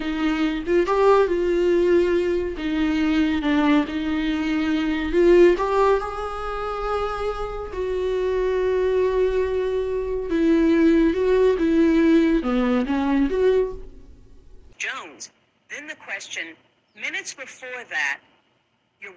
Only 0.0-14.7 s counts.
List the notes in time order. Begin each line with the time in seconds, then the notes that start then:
0.00 D#4
0.66 F4
0.86 G4
1.27 F4
2.57 D#4
3.42 D4
3.87 D#4
5.12 F4
5.57 G4
6.00 G#4
7.73 F#4
10.30 E4
11.13 F#4
11.58 E4
12.42 B3
12.86 C#4
13.30 F#4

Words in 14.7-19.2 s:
Jones. Then the question, minutes before that, your